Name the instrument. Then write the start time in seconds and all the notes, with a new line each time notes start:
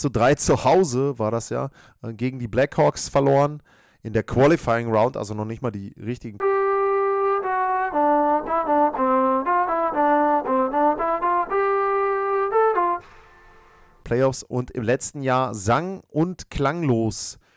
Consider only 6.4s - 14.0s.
trombone
6.40 G4
7.42 F#4
7.92 D4
8.47 E4
8.66 D4
8.97 C4
9.45 F4
9.67 E4
9.93 D4
10.46 C4
10.71 D4
10.98 E4
11.21 F4
11.50 G4
12.51 A4
12.74 F4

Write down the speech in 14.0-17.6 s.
Playoffs. Und im letzten Jahr sang und klanglos